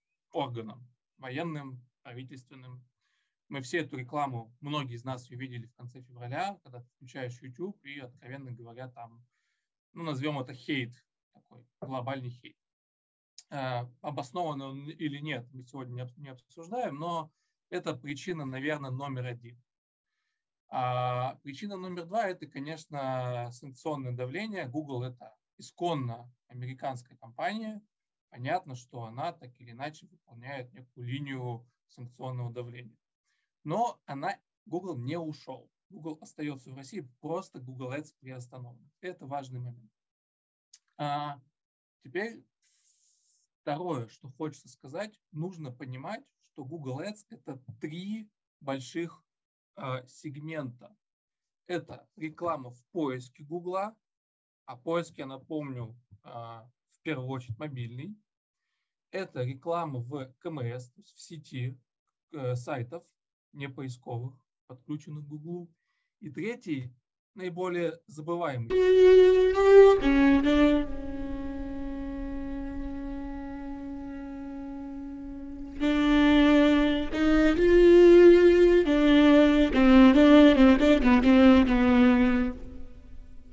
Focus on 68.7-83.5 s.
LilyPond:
\new Staff \with { instrumentName = "viola" } { \time 4/4 \tempo 4 = 139 fis'2 g'4 cis'4 | d'4 cis'2.~ | cis'1~ | cis'1~ |
cis'8 d'2. dis'8~ | dis'8 f'2. d'8~ | d'4. c'4 d'4 c'8 | d'8 b8 c'4 b2 | }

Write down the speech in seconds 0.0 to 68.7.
органам военным, правительственным. Мы все эту рекламу, многие из нас ее видели в конце февраля, когда ты включаешь YouTube и, откровенно говоря, там, ну, назовем это хейт, такой глобальный хейт. Э, обоснованный он или нет, мы сегодня не обсуждаем, но это причина, наверное, номер один. А причина номер два– это, конечно, санкционное давление. Google– это исконно американская компания, понятно, что она так или иначе выполняет некую линию санкционного давления. Но она, Google не ушел. Google остается в России, просто Google Ads приостановлен. Это важный момент. А теперь второе, что хочется сказать, нужно понимать, что Google Ads это три больших э, сегмента. Это реклама в поиске Google, а поиск, я напомню, э, в первую очередь мобильный. Это реклама в КМС, то есть в сети э, сайтов, не поисковых, подключенных к Google. И третий, наиболее забываемый